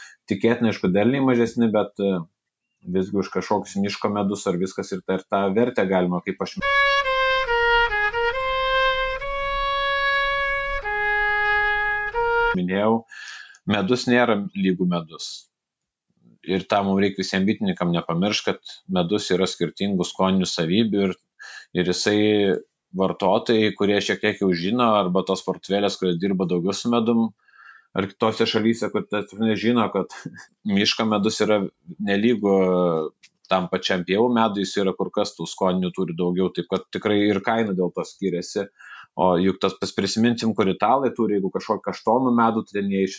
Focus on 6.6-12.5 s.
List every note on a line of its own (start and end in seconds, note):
6.61 7.03 C#5
7.03 7.46 C5
7.46 7.89 A#4
7.89 8.11 G#4
8.12 8.33 A#4
8.33 9.19 C5
9.20 10.81 C#5
10.83 12.12 G#4
12.13 12.55 A#4